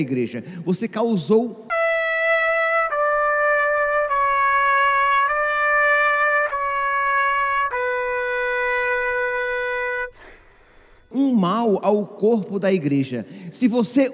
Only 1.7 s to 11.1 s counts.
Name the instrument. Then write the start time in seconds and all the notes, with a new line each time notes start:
trumpet
1.70 E5
2.91 D5
4.09 C#5
5.28 D5
6.51 C#5
7.71 B4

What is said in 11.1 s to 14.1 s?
um mal ao corpo da igreja. Se você